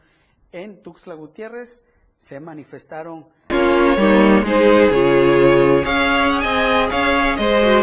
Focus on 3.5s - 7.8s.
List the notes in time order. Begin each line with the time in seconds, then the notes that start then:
3.50 A#3 C#4 F4 C#5
3.96 G3 A#3 D#4
4.42 G#3 D#4 G#4 C5
4.90 C#3 F4 C#5
5.82 C#4 G#4 C#5 F5
6.29 F#5
6.39 C4 D#5 G#5
6.90 C#4 C#5 F5
7.36 G#3 C5 D#5
7.61 F#4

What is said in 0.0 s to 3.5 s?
en Tuxtla Gutiérrez, se manifestaron